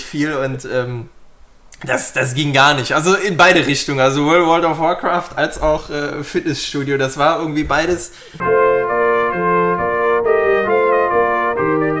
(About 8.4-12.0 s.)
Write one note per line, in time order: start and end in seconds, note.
8.40 8.88 A3
8.40 10.23 F4
8.40 8.85 C5
8.40 8.88 C5
8.88 9.33 A#3
8.88 9.33 A#4
8.88 9.31 D5
9.31 9.78 F3
9.31 9.78 A4
9.31 9.76 C5
9.77 10.23 A#3
9.77 10.68 A#4
9.77 10.22 D5
10.23 10.44 A3
10.23 10.65 G4
10.23 10.69 D#5
10.44 10.65 G3
10.65 11.10 A3
10.65 11.55 F4
10.65 11.10 C5
10.65 10.92 F5
10.92 11.09 D#5
11.09 11.57 A#3
11.09 12.00 A#4
11.09 11.54 D5
11.56 12.00 D#3
11.56 12.00 G4
11.56 11.79 C5
11.80 11.91 D5
11.95 12.00 D#5